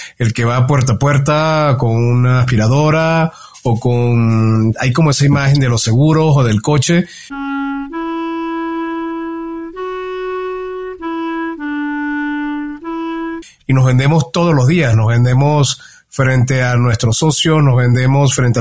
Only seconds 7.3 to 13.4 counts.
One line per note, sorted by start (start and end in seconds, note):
7.30 7.89 C#4
7.89 9.73 E4
9.73 10.95 F#4
10.99 11.57 E4
11.57 12.79 D4
12.81 13.42 E4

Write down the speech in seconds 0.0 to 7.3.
el que va puerta a puerta con una aspiradora o con... Hay como esa imagen de los seguros o del coche